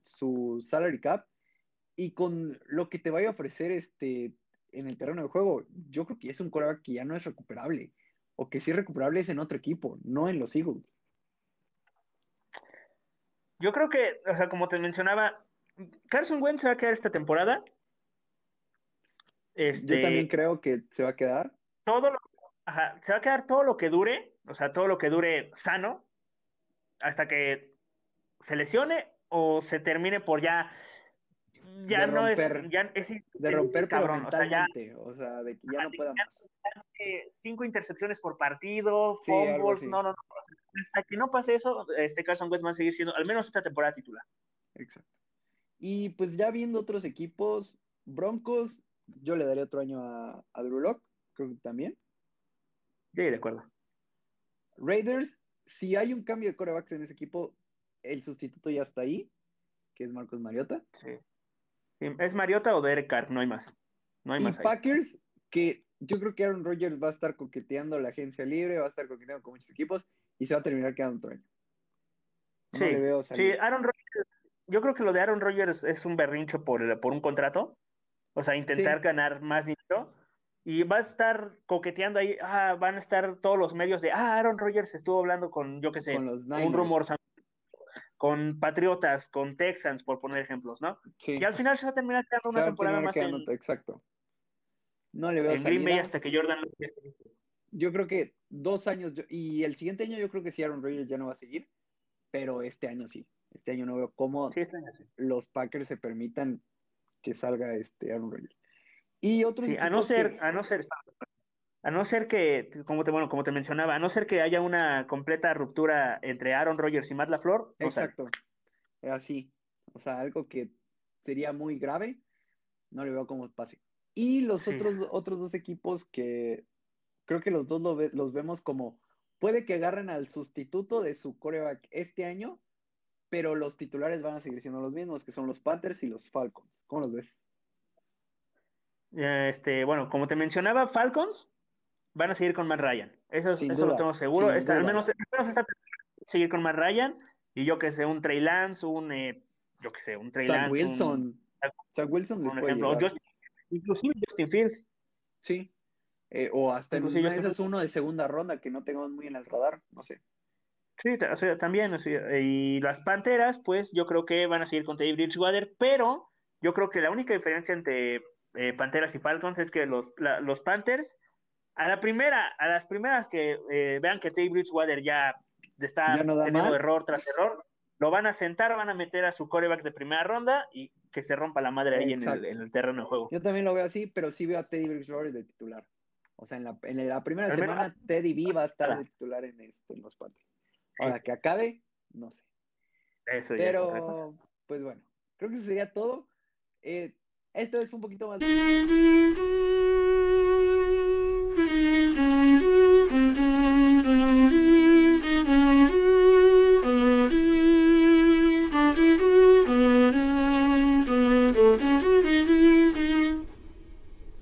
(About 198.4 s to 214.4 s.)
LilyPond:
\new Staff \with { instrumentName = "viola" } { \time 4/4 \tempo 4 = 128 dis'4 e'4 fis'2~ | fis'2~ fis'8. e'16 dis'4 | cis'4 fis'4 c'8 cis'4. | c'4 e'4. dis'8 cis'4 |
fis'2 b4 e'4~ | e'2 d'8 e'8 fis'4 | b4 cis'2 b4 | a8 cis'8 fis'8 dis'8 e'4 dis'4 | }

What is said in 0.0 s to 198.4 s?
su salary cap y con lo que te vaya a ofrecer este en el terreno de juego, yo creo que es un coreback que ya no es recuperable. O que sí es recuperable es en otro equipo, no en los Eagles. Yo creo que, o sea, como te mencionaba, Carson Wentz se va a quedar esta temporada. Este, Yo también creo que se va a quedar. Todo lo, ajá, se va a quedar todo lo que dure, o sea, todo lo que dure sano, hasta que se lesione o se termine por ya ya no es ya es de romper cabrón, o sea, ya, o sea, de que ya no pueda más. Cinco intercepciones por partido, fumbles, no, no, no, hasta que no pase eso, este Carson West va a seguir siendo al menos esta temporada titular. Exacto. Y pues ya viendo otros equipos, Broncos, yo le daría otro año a, a Drew Locke, creo que también. Sí, de acuerdo. Raiders, si hay un cambio de corebacks en ese equipo, el sustituto ya está ahí, que es Marcos Mariota. Sí. ¿Es Mariota o Derek Carr? No hay más. No hay y más. Packers, que yo creo que Aaron Rodgers va a estar coqueteando la agencia libre, va a estar coqueteando con muchos equipos y se va a terminar quedando otro año. sí, sí, Aaron Rodgers, yo creo que lo de Aaron Rodgers es un berrincho por, por un contrato. O sea, intentar ganar más dinero. Y va a estar coqueteando ahí, ah, van a estar todos los medios de, ah, Aaron Rodgers estuvo hablando con, yo qué sé, un rumor con Patriotas, con Texans, por poner ejemplos, ¿no? Sí. Y al final se va a terminar quedando una temporada más en... Exacto. No le veo En Green Bay hasta que Jordan... Yo creo que dos años, y el siguiente año yo creo que sí Aaron Rodgers ya no va a seguir, pero este año sí. Este año no veo cómo este los Packers se permitan que salga este Aaron Rodgers. Y otro sí, a no ser, a no ser, a no ser que, como te, bueno, como te mencionaba, a no ser que haya una completa ruptura entre Aaron Rodgers y Matt LaFleur. Exacto. Así. O sea, algo que sería muy grave. No le veo cómo pase. Y los otros, otros dos equipos que creo que los dos los vemos como puede que agarren al sustituto de su coreback este año, pero los titulares van a seguir siendo los mismos, que son los Panthers y los Falcons. ¿Cómo los ves? Este, bueno, como te mencionaba, Falcons van a seguir con Matt Ryan. Eso, eso lo tengo seguro. Está, al, menos, está seguir con Matt Ryan. Y yo que sé, un Trey Lance, un, eh, yo que sé, un Trey Lance. Wilson. Un, Wilson por ejemplo. inclusive Justin Fields. Sí. Eh, o hasta inclusive ese es uno de segunda ronda que no tengo muy en el radar, no sé. Sí, también. y las Panteras, pues yo creo que van a seguir con Teddy Bridgewater, pero yo creo que la única diferencia entre eh, Panteras y Falcons es que los, los Panthers a la primera, a las primeras que eh, vean que Teddy Bridgewater ya está teniendo error tras error, lo van a sentar, van a meter a su coreback de primera ronda y que se rompa la madre ahí en el, terreno de juego. Yo también lo veo así, pero sí veo a Teddy Bridgewater de titular. O sea, en la, en la primera semana Teddy B va a estar de titular en, este, en los Panthers. Ahora que acabe, no sé. Eso ya Pero, pues bueno, creo que eso sería todo. Eh, esta vez fue un poquito más